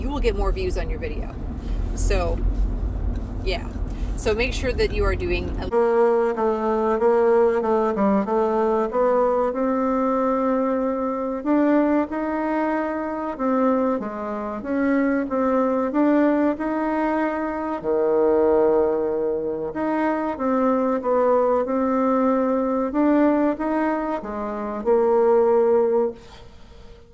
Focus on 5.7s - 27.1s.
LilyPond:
\new Staff \with { instrumentName = "bassoon" } { \time 4/4 \tempo 4 = 94 ais4 a4 ais4 a8 g8 | a4 b4 c'2~ | c'4 d'4 dis'2 | c'4 gis4 cis'4 c'4 |
d'4 dis'2 dis4~ | dis2 dis'4 c'4 | b4 c'2 d'4 | dis'4 gis4 ais2 | }